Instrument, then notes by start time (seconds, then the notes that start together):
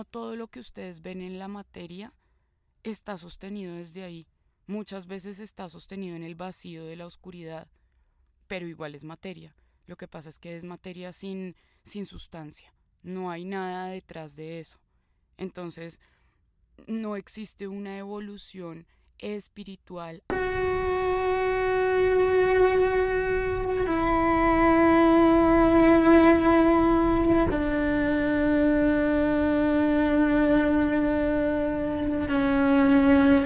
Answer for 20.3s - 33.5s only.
cello
20.30 F#4
23.86 E4
27.50 D4
32.28 C#4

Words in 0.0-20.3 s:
todo lo que ustedes ven en la materia está sostenido desde ahí. Muchas veces está sostenido en el vacío de la oscuridad, pero igual es materia. Lo que pasa es que es materia sin, sin sustancia. No hay nada detrás de eso. Entonces, no existe una evolución espiritual,